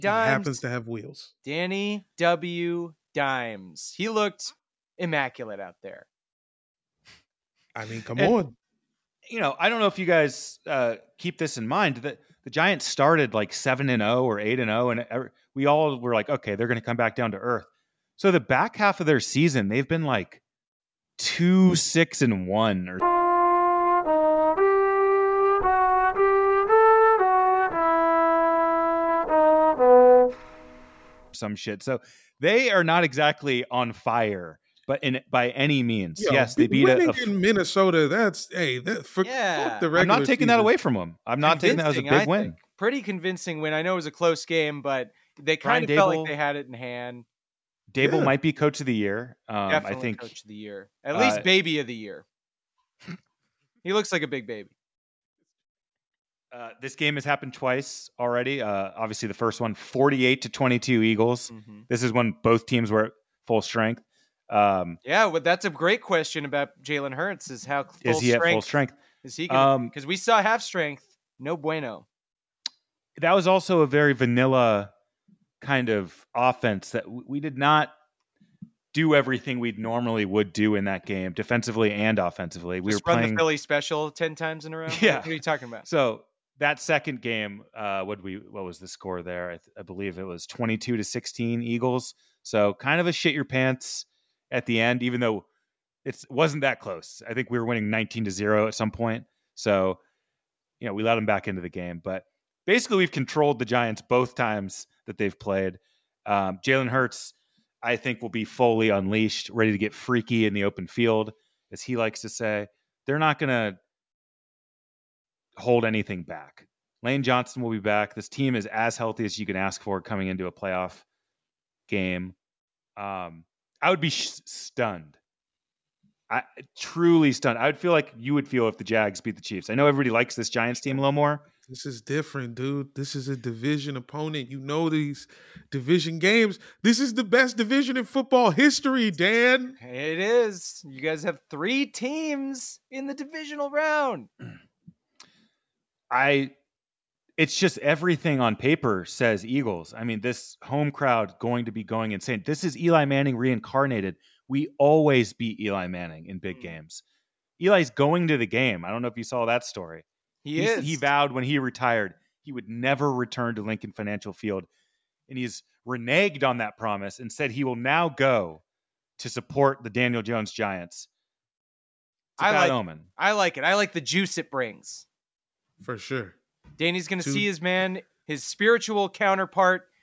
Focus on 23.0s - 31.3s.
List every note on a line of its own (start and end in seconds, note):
23.00 24.04 F4
24.04 24.57 D#4
24.57 25.61 G4
25.62 26.14 F#4
26.15 26.67 G4
26.67 27.18 A4
27.18 27.71 F#4
27.71 29.27 E4
29.28 29.77 D#4
29.77 30.29 B3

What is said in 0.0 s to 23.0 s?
Dimes. happens to have wheels. Danny W. Dimes. He looked immaculate out there. I mean, come And- on. You know, I don't know if you guys uh, keep this in mind that the Giants started like seven and zero or eight and zero, and we all were like, okay, they're going to come back down to earth. So the back half of their season, they've been like two six and one or